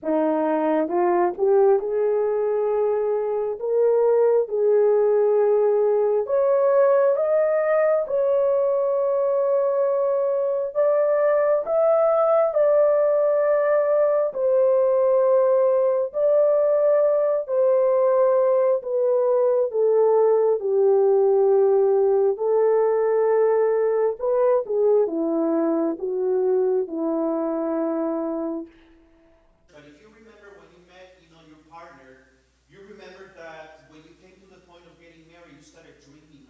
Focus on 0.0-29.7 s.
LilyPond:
\new Staff \with { instrumentName = "horn" } { \time 4/4 \tempo 4 = 67 dis'4 f'8 g'8 gis'2 | ais'4 gis'2 cis''4 | dis''4 cis''2. | d''4 e''4 d''2 |
c''2 d''4. c''8~ | c''4 b'4 a'4 g'4~ | g'4 a'2 b'8 gis'8 | e'4 fis'4 e'2 | }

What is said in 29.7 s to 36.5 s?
But if you remember when you met, you know, your partner, you remember that when you came to the point of getting married, you started dreaming